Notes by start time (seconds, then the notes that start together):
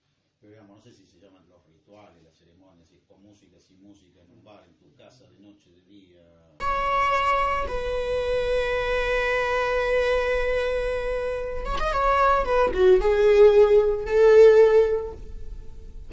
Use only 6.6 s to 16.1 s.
6.60 C#5
7.67 B4
11.65 C#5
11.79 D#5
11.92 C#5
12.45 B4
12.73 F#4
13.00 G#4
14.05 A4